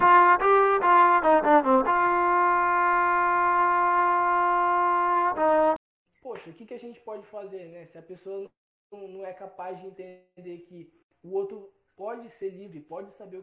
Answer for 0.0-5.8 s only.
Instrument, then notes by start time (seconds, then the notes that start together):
trombone
0.00 F4
0.40 G4
0.82 F4
1.22 D#4
1.44 D4
1.64 C4
1.86 F4
5.36 D#4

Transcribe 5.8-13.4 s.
Poxa, o que, que a gente pode fazer, né? Se a pessoa não, não é capaz de entender que o outro pode ser livre, pode saber o